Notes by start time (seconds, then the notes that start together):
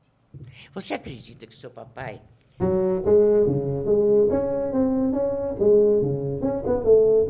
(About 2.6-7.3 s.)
2.60 F#3
3.05 G#3
3.46 C#3
3.85 G#3
4.29 C#4
4.72 C4
5.12 C#4
5.59 G#3
6.02 C#3
6.41 C#4
6.66 B3
6.84 A3